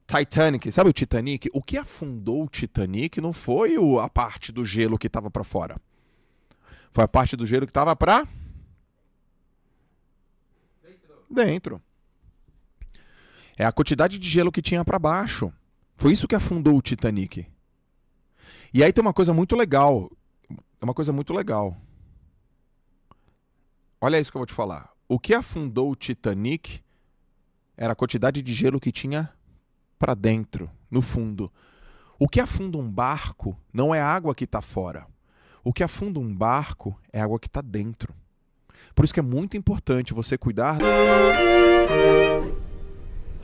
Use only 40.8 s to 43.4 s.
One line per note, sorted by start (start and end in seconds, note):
40.80 41.34 G#3
40.80 41.07 G#4
40.80 41.33 C5
40.80 41.86 F5
41.09 41.35 G4
41.35 41.88 A#3
41.35 41.88 F4
41.35 41.88 D5
41.86 42.41 D#3
41.86 42.41 G4
41.86 42.43 A#4
41.86 42.39 D#5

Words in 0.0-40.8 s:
Titanic. Sabe o Titanic? O que afundou o Titanic não foi o- a parte do gelo que tava pra fora. Foi a parte do gelo que tava pra Dentro. dentro. É a quantidade de gelo que tinha pra baixo. Foi isso que afundou o Titanic. E aí tem uma coisa muito legal. É uma coisa muito legal. Olha isso que eu vou te falar. O que afundou o Titanic era a quantidade de gelo que tinha pra dentro, no fundo. O que afunda um barco não é a água que está fora. O que afunda um barco é a água que está dentro. Por isso que é muito importante você cuidar